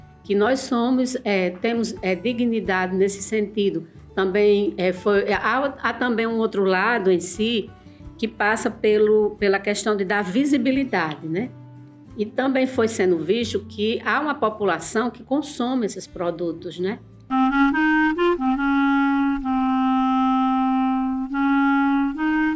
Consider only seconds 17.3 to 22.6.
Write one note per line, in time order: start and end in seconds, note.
17.30 17.50 C4
17.50 17.71 C#4
17.72 18.14 D#4
18.15 18.36 F4
18.37 18.56 C4
18.56 19.40 C#4
19.41 21.29 C4
21.29 22.14 C#4
22.14 22.56 D#4